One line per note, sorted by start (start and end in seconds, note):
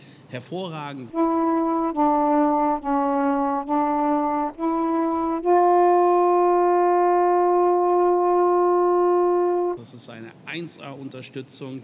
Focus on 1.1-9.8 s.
1.10 1.92 E4
1.92 2.79 D4
2.79 3.64 C#4
3.64 4.51 D4
4.54 5.40 E4
5.40 9.75 F4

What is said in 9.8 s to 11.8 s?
Das ist eine 1A-Unterstützung.